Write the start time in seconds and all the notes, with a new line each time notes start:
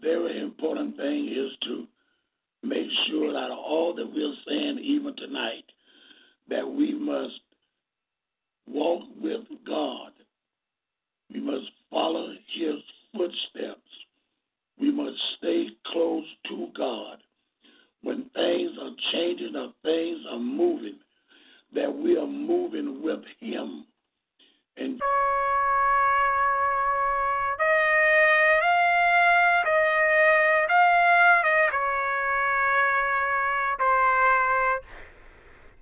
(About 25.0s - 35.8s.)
25.00 C#5
27.58 D#5
28.61 F5
29.64 D#5
30.68 F5
31.43 D#5
31.71 C#5
33.78 C5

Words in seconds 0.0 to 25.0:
very important thing is to make sure that all that we're saying even tonight, that we must walk with God. We must follow his footsteps. We must stay close to God. When things are changing or things are moving, that we are moving with him. And